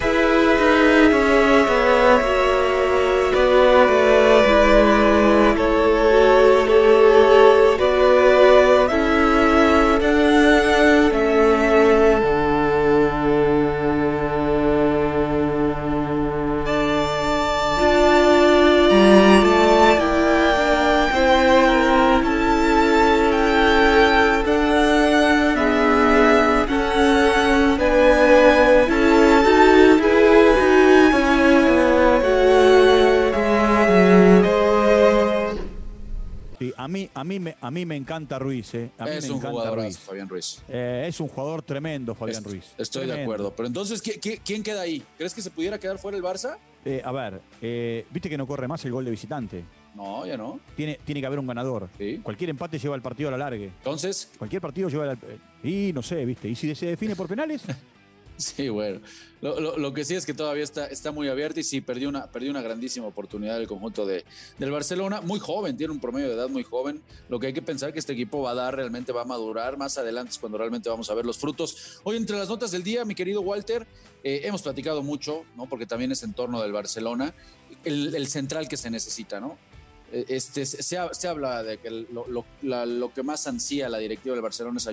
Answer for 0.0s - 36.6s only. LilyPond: <<
  \new Staff \with { instrumentName = "violin" } { \time 4/4 \tempo 4 = 54 e''2. d''4~ | d''4 cis''4 a'4 d''4 | e''4 fis''4 e''4 fis''4~ | fis''2. a''4~ |
a''4 ais''8 a''8 g''2 | a''4 g''4 fis''4 e''4 | fis''4 gis''4 a''4 gis''4~ | gis''4 fis''4 e''4 dis''4 | }
  \new Staff \with { instrumentName = "violin" } { \time 4/4 b'4 cis''2 b'4~ | b'4 a'4 cis''4 b'4 | a'1~ | a'2. d''4~ |
d''2. c''8 ais'8 | a'2. gis'4 | a'4 b'4 a'4 b'4 | cis''2. c''4 | }
  \new Staff \with { instrumentName = "viola" } { \time 4/4 gis'2 fis'2 | e'4. fis'8 g'4 fis'4 | e'4 d'4 cis'4 d'4~ | d'1 |
f'2 e'8 d'8 e'4~ | e'2 d'4 b4 | cis'4 d'4 e'8 fis'8 gis'8 fis'8 | e'4 fis'4 gis'2 | }
  \new Staff \with { instrumentName = "cello" } { \time 4/4 e'8 dis'8 cis'8 b8 ais4 b8 a8 | gis4 a2 b4 | cis'4 d'4 a4 d4~ | d1 |
d'4 g8 a8 ais4 c'4 | cis'2 d'2 | cis'4 b4 cis'8 dis'8 e'8 dis'8 | cis'8 b8 a4 gis8 fis8 gis4 | }
>>